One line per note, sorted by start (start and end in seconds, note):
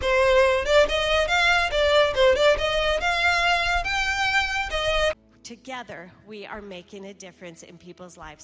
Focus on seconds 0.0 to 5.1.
0.01 0.65 C5
0.65 0.86 D5
0.88 1.27 D#5
1.27 1.70 F5
1.71 2.14 D5
2.14 2.35 C5
2.35 2.57 D5
2.58 3.00 D#5
3.00 3.84 F5
3.84 4.69 G5
4.70 5.13 D#5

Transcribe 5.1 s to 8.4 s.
together we are making a difference in people's lives.